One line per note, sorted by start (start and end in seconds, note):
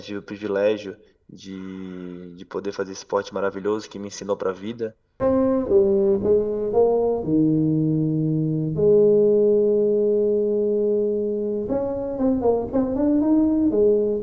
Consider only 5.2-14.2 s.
5.20 5.69 C4
5.69 6.20 G3
6.23 6.73 G#3
6.73 7.23 A#3
7.23 8.75 D#3
8.75 11.67 G#3
11.68 12.18 C#4
12.18 12.41 C4
12.41 12.67 A#3
12.72 12.95 C4
12.95 13.21 D4
13.21 13.71 D#4
13.71 14.21 G#3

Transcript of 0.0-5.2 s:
Tive o privilégio de, de poder fazer esse esporte maravilhoso que me ensinou para a vida,